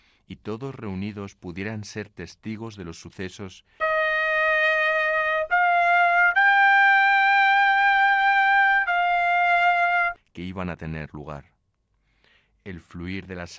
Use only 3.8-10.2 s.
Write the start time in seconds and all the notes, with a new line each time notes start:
3.80 D#5
5.50 F5
6.34 G5
8.86 F5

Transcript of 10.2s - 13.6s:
que iban a tener lugar. El fluir de las